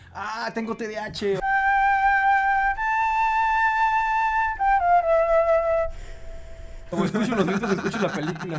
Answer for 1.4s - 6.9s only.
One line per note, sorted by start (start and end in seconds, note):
1.40 2.75 G5
2.76 4.56 A5
4.58 4.79 G5
4.79 5.01 F5
5.01 5.91 E5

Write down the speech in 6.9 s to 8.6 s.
O escucho los gritos, escucho la película.